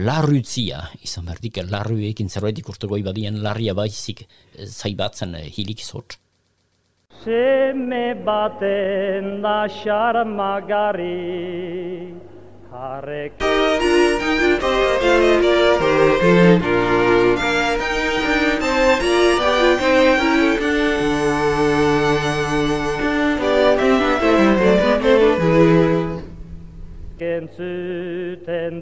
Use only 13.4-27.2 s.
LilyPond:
<<
  \new Staff \with { instrumentName = "violin" } { \time 4/4 \tempo 4 = 150 dis''4 ais''4 g''4 dis''4 | f''8 dis''8 d''4 c''2 | ais'2 f''4 g''4~ | g''4 a''4 ais''4 g''4~ |
g''2 fis''2~ | fis''1~ | fis''4 d''4 e''2 | d''4 c''8 b'2~ b'8 | }
  \new Staff \with { instrumentName = "violin" } { \time 4/4 ais'2. c''4~ | c''4 ais'2 a'4 | f'2 ais'2~ | ais'4 c''4 d''2 |
c''4 ais'8 a'2~ a'8~ | a'1~ | a'4 g'2 c''4~ | c''8 b'8 a'4 gis'2 | }
  \new Staff \with { instrumentName = "viola" } { \time 4/4 g'4 f'4 dis'8 f'8 g'4 | f'2 g'4 f'8 dis'8 | d'2. dis'4~ | dis'2 f'4 g'8 f'8 |
dis'4 e'4 d'2~ | d'1~ | d'2 c'8 d'8 e'4 | a8 b8 c'8 d'8 e'2 | }
  \new Staff \with { instrumentName = "cello" } { \time 4/4 dis'4 d'4 dis'8 d'8 c'8 ais8 | a4 ais4 dis4 f4 | ais,2 ais4 dis'4 | d'4 c'4 ais4 b4 |
c'4 cis'4 d'4 d4~ | d1 | d'4 b4 c'8 b8 a8 g8 | fis8 gis8 a4 e2 | }
>>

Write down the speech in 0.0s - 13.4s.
larrutzia, izan berdik larru ekin zerbait ikusteko ibadien larria baizik uh, zaibatzen uh, hilik izotz. Seme baten da xarmagarri, harrek